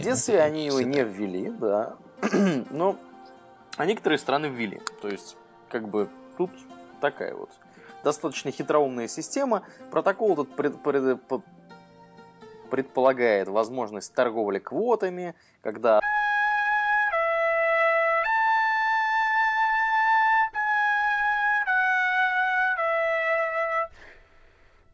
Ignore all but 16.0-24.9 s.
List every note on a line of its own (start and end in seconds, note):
16.00 17.11 G#5
17.11 18.23 E5
18.23 20.50 A5
20.53 21.66 G#5
21.66 22.76 F#5
22.76 23.89 E5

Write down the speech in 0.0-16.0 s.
детстве они его не ввели, да. Но а некоторые страны ввели. То есть, как бы, тут такая вот достаточно хитроумная система. Протокол этот пред- пред- по- предполагает возможность торговли квотами, когда